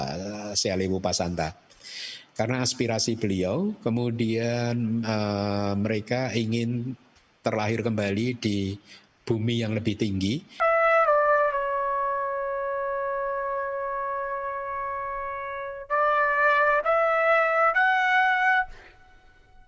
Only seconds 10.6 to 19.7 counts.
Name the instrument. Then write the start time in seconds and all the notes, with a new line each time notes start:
trumpet
10.60 E5
11.05 D5
11.51 C#5
15.89 D5
16.84 E5
17.74 F#5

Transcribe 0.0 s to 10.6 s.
uh, Sealimu Pasanta. Karena aspirasi beliau, kemudian uh, mereka ingin terlahir kembali di bumi yang lebih tinggi,